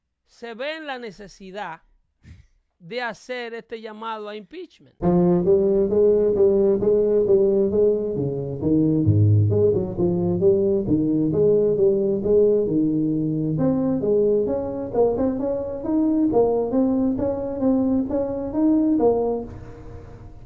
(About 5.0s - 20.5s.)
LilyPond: \new Staff \with { instrumentName = "tuba" } { \time 4/4 \tempo 4 = 133 f4 g4 gis4 g4 | gis4 g4 gis4 cis4 | dis4 gis,4 gis8 fis8 f4 | g4 dis4 gis4 g4 |
gis4 dis2 c'4 | gis4 cis'4 ais8 c'8 cis'4 | dis'4 ais4 c'4 cis'4 | c'4 cis'4 dis'4 ais4 | }